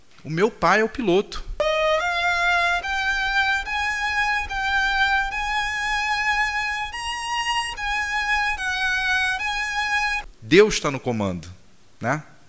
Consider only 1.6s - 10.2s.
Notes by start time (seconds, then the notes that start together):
1.60 D#5
1.99 F5
2.83 G5
3.65 G#5
4.49 G5
5.31 G#5
6.92 A#5
7.76 G#5
8.57 F#5
9.39 G#5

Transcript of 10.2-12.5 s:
Deus está no comando, né?